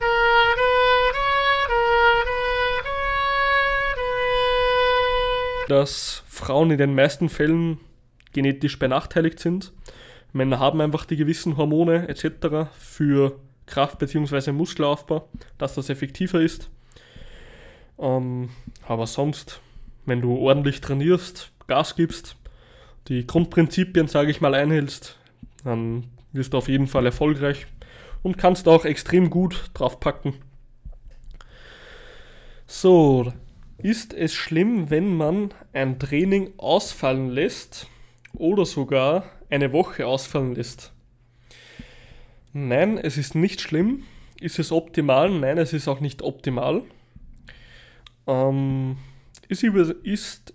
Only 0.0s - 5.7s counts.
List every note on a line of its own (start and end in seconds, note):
0.00 0.56 A#4
0.56 1.13 B4
1.13 1.68 C#5
1.68 2.25 A#4
2.25 2.81 B4
2.84 3.96 C#5
3.96 5.66 B4